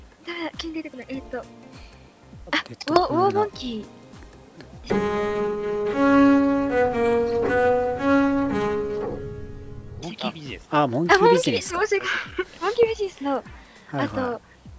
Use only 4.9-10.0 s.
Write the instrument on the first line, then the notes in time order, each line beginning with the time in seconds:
double bass
4.90 G#3
5.93 C#4
6.70 B3
6.92 A#3
7.48 B3
7.98 C#4
8.51 G#3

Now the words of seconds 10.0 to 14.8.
モンキービジネス。あモンキーンキービジネス。モンキービジネスの、はいあと、は